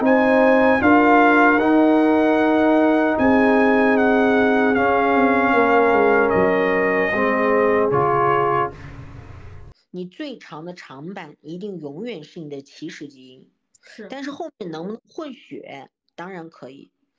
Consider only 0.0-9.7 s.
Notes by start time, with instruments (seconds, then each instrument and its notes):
0.00 tuba C4, trombone D#4, horn C5, trumpet G#5
0.79 tuba D4, trombone F4, horn A#4, trumpet F5
1.57 tuba D#4, trombone D#4, trumpet F#5
3.18 tuba C4, horn G#4, trumpet G#5
3.97 trumpet F#5
4.74 trombone C#4, tuba C#4, trumpet F5
5.15 tuba C4
5.53 tuba A#3, horn A#4
5.91 tuba G#3
6.29 tuba F#3, trumpet D#5
7.12 tuba G#3, trombone C4, horn G#4
7.91 tuba C#3, trombone F4, trumpet C#5